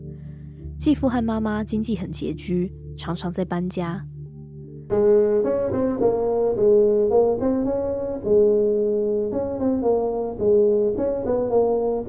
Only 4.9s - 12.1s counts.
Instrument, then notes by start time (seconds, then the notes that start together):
tuba
4.90 G#3
5.44 C#4
5.72 C4
6.01 A#3
6.56 G#3
7.10 A#3
7.40 C4
7.64 C#4
8.24 G#3
9.32 C#4
9.59 C4
9.82 A#3
10.39 G#3
10.97 C#4
11.25 B3
11.50 A#3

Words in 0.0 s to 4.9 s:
继父和妈妈经济很拮据，常常在搬家。